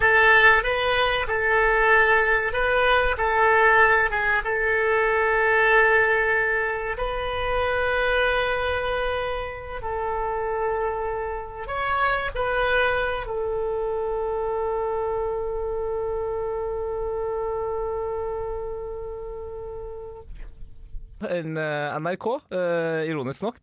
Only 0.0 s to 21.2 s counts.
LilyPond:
\new Staff \with { instrumentName = "oboe" } { \time 4/4 \tempo 4 = 95 a'4 b'4 a'2 | b'4 a'4. gis'8 a'4~ | a'2. b'4~ | b'2.~ b'8 a'8~ |
a'2~ a'8 cis''4 b'8~ | b'4 a'2.~ | a'1~ | a'1 | }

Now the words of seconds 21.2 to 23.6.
enn NRK. ironisk nok.